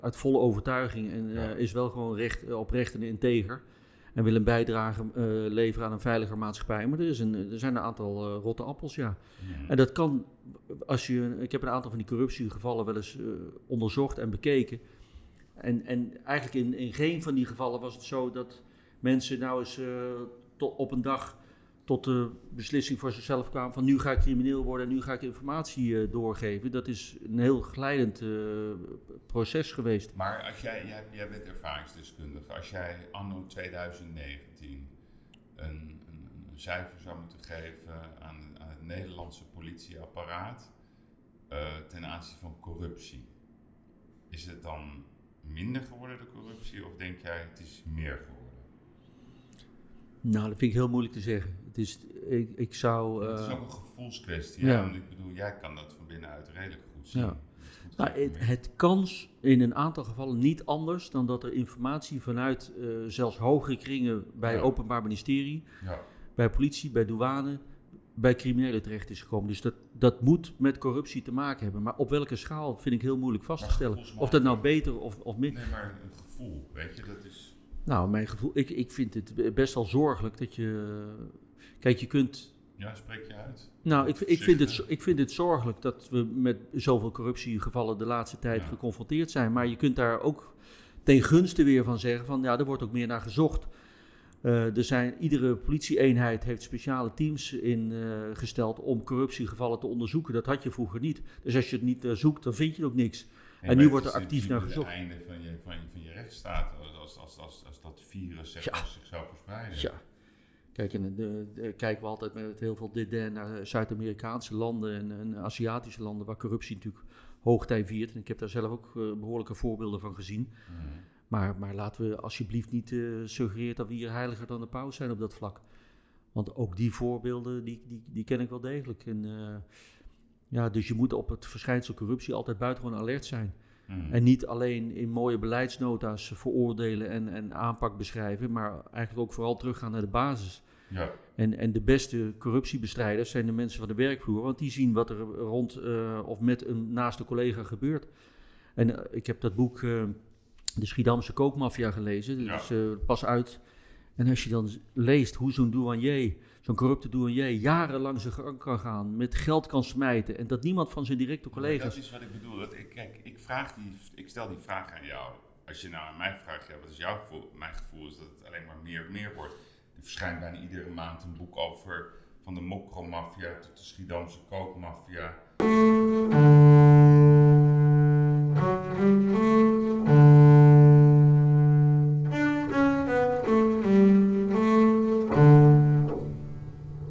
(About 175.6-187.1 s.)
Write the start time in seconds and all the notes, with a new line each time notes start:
175.60 A3
176.33 D3
178.58 F#3
178.96 G3
179.33 A3
180.07 D3
182.31 D4
182.70 C#4
183.06 B3
183.46 A3
183.82 G3
184.54 A3
185.35 D3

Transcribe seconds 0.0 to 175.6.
uit volle overtuiging en eh, is wel gewoon recht, eh, oprecht en integer. En wil een bijdrage eh, leveren aan een veiliger maatschappij. Maar er, is een, er zijn een aantal eh, rotte appels, ja. En dat kan, als je, ik heb een aantal van die corruptiegevallen wel eens eh, onderzocht en bekeken. En, en eigenlijk in, in geen van die gevallen was het zo dat mensen nou eens tot op een dag tot de beslissing voor zichzelf kwamen van nu ga ik crimineel worden en nu ga ik informatie eh, doorgeven. Dat is een heel glijdend eh, proces geweest. Maar als jij, jij, jij bent ervaringsdeskundige, als jij anno 2019 een, een, een cijfer zou moeten geven aan, aan het Nederlandse politieapparaat eh, ten aanzien van corruptie, is het dan minder geworden de corruptie of denk jij het is meer geworden? Nou, dat vind ik heel moeilijk te zeggen. Het is, ik, ik zou... het is eh, ook een gevoelskwestie, ja. want ik bedoel, jij kan dat van binnenuit redelijk goed zien. Ja. Goed Nou, het, kan in een aantal gevallen niet anders dan dat er informatie vanuit eh, zelfs hogere kringen bij het Openbaar Ministerie, ja. bij politie, bij douane, bij criminelen terecht is gekomen. Dus dat, dat moet met corruptie te maken hebben. Maar op welke schaal vind ik heel moeilijk vast te stellen. Of dat nou beter of, of minder. Nee, maar een gevoel, weet je, dat is... Nou, mijn gevoel, ik, ik vind het best wel zorgelijk dat je. Kijk, je kunt Ja, spreek je uit. Nou, ik, ik, vind het, ik vind het zorgelijk dat we met zoveel corruptiegevallen de laatste tijd Ja. geconfronteerd zijn. Maar je kunt daar ook ten gunste weer van zeggen van ja, er wordt ook meer naar gezocht. Eh, er zijn, iedere politieeenheid heeft speciale teams ingesteld om corruptiegevallen te onderzoeken. Dat had je vroeger niet. Dus als je het niet eh, zoekt, dan vind je ook niks. En nu wordt er actief naar gezocht. Het einde van je, van je, van je rechtsstaat, als, als, als, als dat virus zeg, Ja. zichzelf verspreiden. Ja. Kijk, en de, de- kijken we altijd met heel veel dédain naar Zuid-Amerikaanse landen en, en Aziatische landen waar corruptie natuurlijk hoogtij viert. En ik heb daar zelf ook eh, behoorlijke voorbeelden van gezien. Mhm. Maar, maar laten we alsjeblieft niet eh suggereren dat we hier heiliger dan de paus zijn op dat vlak. Want ook die voorbeelden, die, die, die ken ik wel degelijk. En, eh, ja, dus je moet op het verschijnsel corruptie altijd buitengewoon alert zijn. Mhm. En niet alleen in mooie beleidsnota's veroordelen en, en aanpak beschrijven, maar eigenlijk ook vooral teruggaan naar de basis. Ja, En, en de beste corruptiebestrijders zijn de mensen van de werkvloer, want die zien wat er rond eh, of met een naaste collega gebeurt. En eh, ik heb dat boek eh, De Schiedamse Kookmafia gelezen, dat Ja. is pas uit. En als je dan leest hoe zo'n douanier, zo'n corrupte douanier, jarenlang zijn gang kan gaan, met geld kan smijten en dat niemand van zijn directe collega's... dat is wat ik bedoel. Dat ik, kijk, ik, vraag die, ik stel die vraag aan jou. Als je nou aan mij vraagt, ja, wat is jouw gevoel? Mijn gevoel is dat het alleen maar meer meer wordt. Er verschijnt bijna iedere maand een boek over van de Mokro-maffia tot de Schiedamse kookmafia.